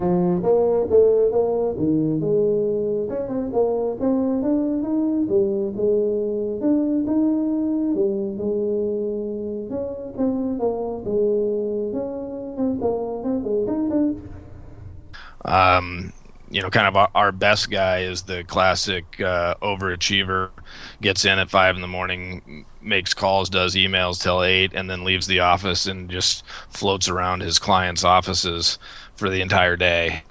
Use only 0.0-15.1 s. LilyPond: \new Staff \with { instrumentName = "tuba" } { \time 4/4 \tempo 4 = 136 f4 ais4 a4 ais4 | dis4 gis2 cis'8 c'8 | ais4 c'4 d'4 dis'4 | g4 gis2 d'4 |
dis'2 g4 gis4~ | gis2 cis'4 c'4 | ais4 gis2 cis'4~ | cis'8 c'8 ais4 c'8 gis8 dis'8 d'8 | }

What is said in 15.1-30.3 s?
Um, you know, kind of our, our, best guy is the classic uh, overachiever. Gets in at five in the morning, makes calls, does emails till eight, and then leaves the office and just floats around his clients' offices for the entire day.